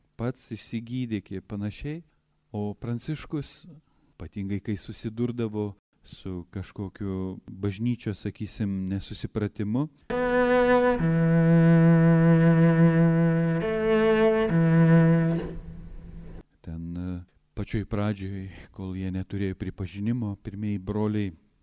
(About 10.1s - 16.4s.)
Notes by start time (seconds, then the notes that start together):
10.10 B3
10.99 E3
13.61 A3
14.50 E3